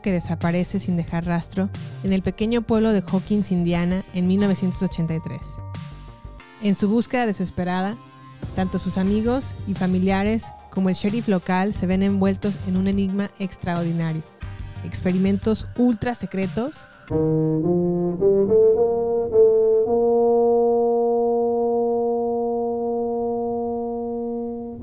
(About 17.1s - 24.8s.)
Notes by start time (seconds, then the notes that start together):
17.10 D#3
17.63 F3
18.20 G3
18.48 A3
18.75 A#3
19.31 A3
19.85 A#3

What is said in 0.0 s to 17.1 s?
que desaparece sin dejar rastro en el pequeño pueblo de Hawkins, Indiana, en 1983. En su búsqueda desesperada, tanto sus amigos y familiares como el sheriff local se ven envueltos en un enigma extraordinario. Experimentos ultra secretos,